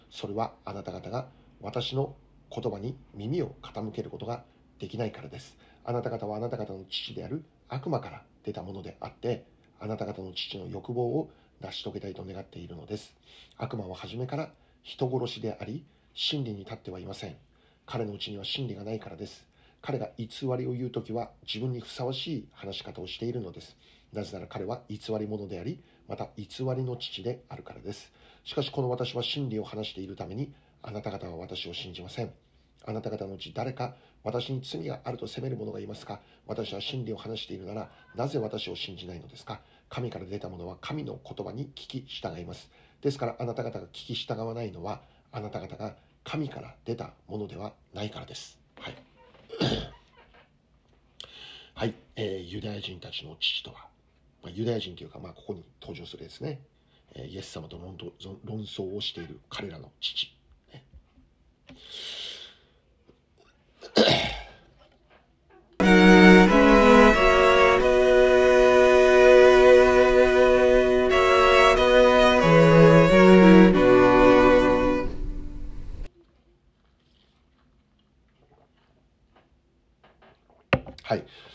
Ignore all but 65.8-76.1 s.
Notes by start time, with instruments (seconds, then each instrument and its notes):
65.80 cello F#3, viola D#4, violin A#4 F#5
66.46 cello G#3, viola C#4, violin B4 E5
66.81 viola B3
67.13 cello A#3, viola F#4, violin C#5
67.79 cello B3, violin B4 D#5
71.10 cello A#3, violin C#5 E5
71.76 cello B3, violin B4 D#5
72.40 cello E3, viola G#4, violin C#5
73.09 cello F#3, viola F#4, violin A#4
73.41 viola E4
73.72 cello B2, viola D4, violin F#4 B4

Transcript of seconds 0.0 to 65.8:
それはあなた方が私の言葉に耳を傾けることができないからです。あなた方はあなた方の父である悪魔から出たものであって、あなた方の父の欲望を成し遂げたいと願っているのです。悪魔は初めから人殺しであり、真理に立ってはいません。彼のうちには真理がないからです。彼が偽りを言うときは自分にふさわしい話し方をしているのです。なぜなら彼は偽り者であり、また偽りの父であるからです。しかしこの私は真理を話しているために、あなた方は私を信じません。あなた方のうち誰か私に罪があると責める者がいますか？私は真理を話しているなら、なぜ私を信じないのですか？神から出た者は神の言葉に聞き従います。ですからあなた方が聞き従わないのは、あなた方が神から出たものではないからです。はい。はい、えー、ユダヤ人たちの父とは、まあ、ユダヤ人というか、まあ、ここに登場するですね、えー、イエス様と論論争をしている彼らの父。ね、